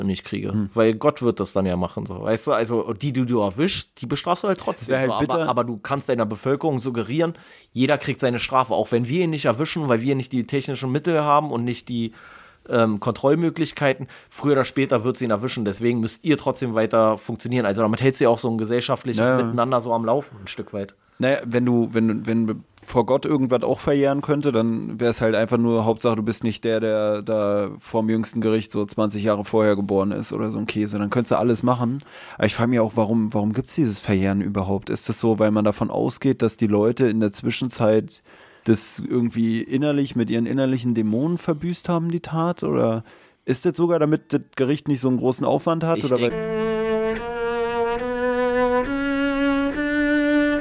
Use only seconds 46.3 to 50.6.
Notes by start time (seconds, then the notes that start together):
46.30 A3
47.16 A#3
47.99 B3
48.85 C#4
49.75 D4